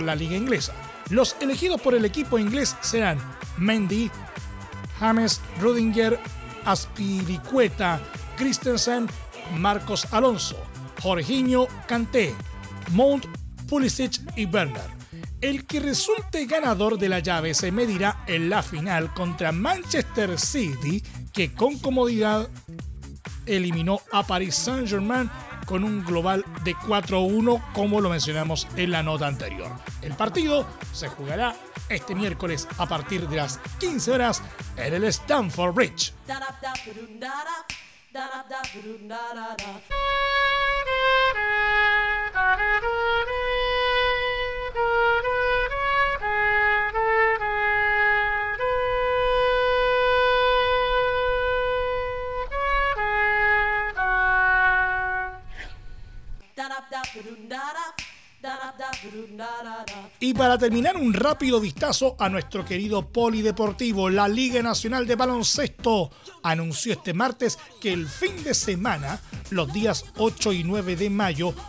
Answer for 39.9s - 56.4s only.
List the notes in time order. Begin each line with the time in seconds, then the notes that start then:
39.90 C#5
40.85 C5
41.34 G#4
42.34 F#4
42.57 G#4
42.82 A#4
43.26 B4
44.74 A#4
45.22 B4
45.69 C#5
46.20 G#4
46.93 A4
47.39 G#4
48.59 B4
52.50 C#5
52.96 G#4
53.96 F#4